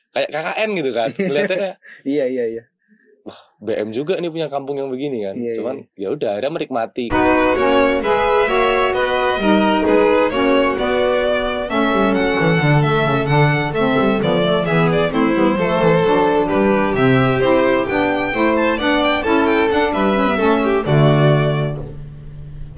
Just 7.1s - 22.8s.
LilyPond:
<<
  \new Staff \with { instrumentName = "violin" } { \time 4/4 \tempo 4 = 131 b'4 cis''4 e''2 | dis''2 b'4 cis''4 | d''2 e''4 fis''4~ | fis''8 e''4 fis''4 e''4 d''8~ |
d''8 e''8 d''8 c''2~ c''8~ | c''8 b'4 e''4 c''4 g''8~ | g''4 a''8 fis''8 g''8 a''8 g''8 fis''8 | e''2 d''2 | }
  \new Staff \with { instrumentName = "violin" } { \time 4/4 fis'2 b'4 cis''4 | b'4 ais'4 gis'4 fis'4~ | fis'2 a'2~ | a'1~ |
a'8 gis'4 e'4 a'4.~ | a'8 g'2.~ g'8~ | g'8 c''4 d''4 a'4. | b'4 a'8 g'8 fis'2 | }
  \new Staff \with { instrumentName = "saxophone" } { \time 4/4 dis'4 cis'4 gis'4 fis'4~ | fis'4 dis'2 cis'4 | b2 cis'2 | d'8 a4 d'4 c'4 b8 |
a8 b4 c'8 b8 a4 d'8~ | d'4. c'4 e'4 d'8~ | d'8 e'4 d'4 e'4 d'8~ | d'8 cis'16 b16 cis'4 a2 | }
  \new Staff \with { instrumentName = "double bass" } { \time 4/4 b4 ais4 gis4 ais4 | b4 g4 gis4 ais4 | b2 a8 g8 fis8 e8 | d4 cis8 d4 a8 g8 f8~ |
f8 e4 a8 g8 f8 e8 fis8~ | fis8 g4 c4 c'4 b8~ | b8 a4 b4 cis'4 d'8 | g4 a4 d2 | }
>>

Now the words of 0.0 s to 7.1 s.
Kayak KKN gitu kan, ngeliatnya kayak iya iya iya BM juga nih punya kampung yang begini kan. Iya, Cuman ya udah, akhirnya menikmati